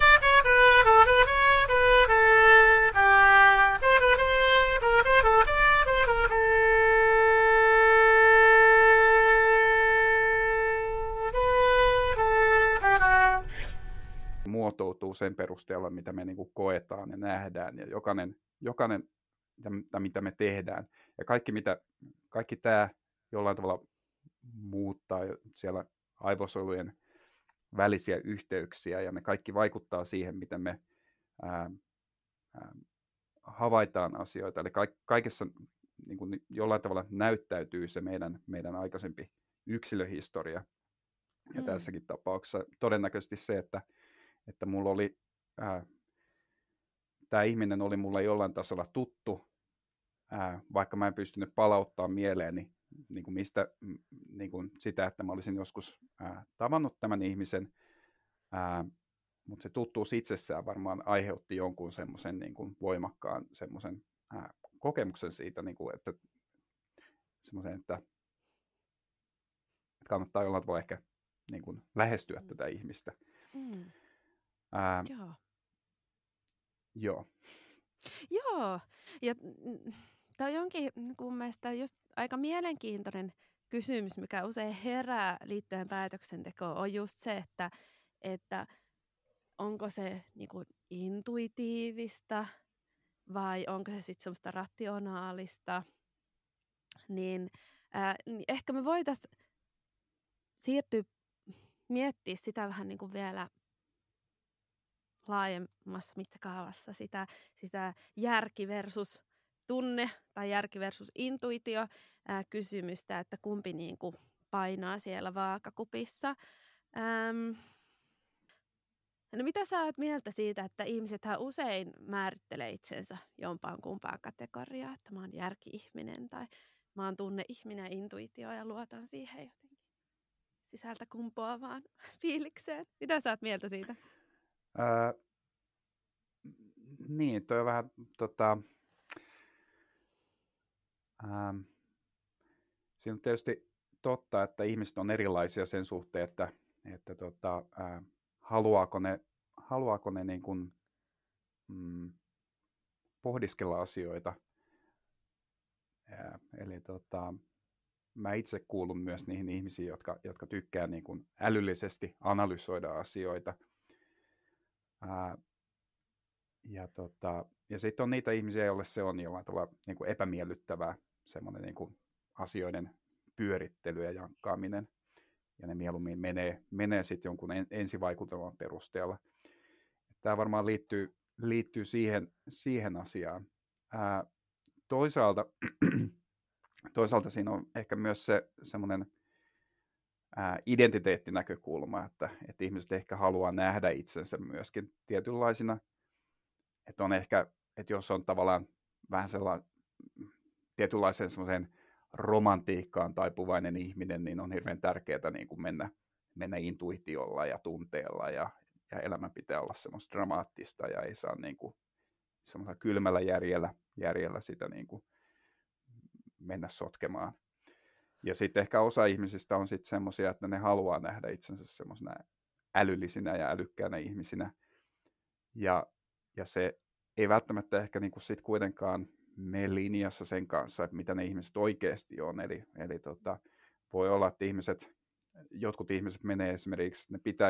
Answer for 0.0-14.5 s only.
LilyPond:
\new Staff \with { instrumentName = "oboe" } { \time 4/4 \tempo 4 = 143 d''8 cis''8 b'4 a'8 b'8 cis''4 | b'4 a'2 g'4~ | g'4 c''8 b'8 c''4. ais'8 | c''8 a'8 d''4 c''8 ais'8 a'4~ |
a'1~ | a'1~ | a'2. b'4~ | b'4 a'4. g'8 fis'4 | }